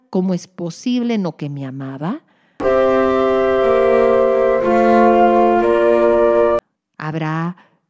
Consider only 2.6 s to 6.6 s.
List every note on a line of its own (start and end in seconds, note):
2.60 3.62 C4
2.60 4.60 G4
2.60 5.60 C5
2.60 4.62 E5
3.62 4.62 A#3
4.61 5.61 A3
4.61 6.59 F4
4.61 5.62 F5
5.60 6.59 A#3
5.60 6.59 A#4
5.60 6.59 D5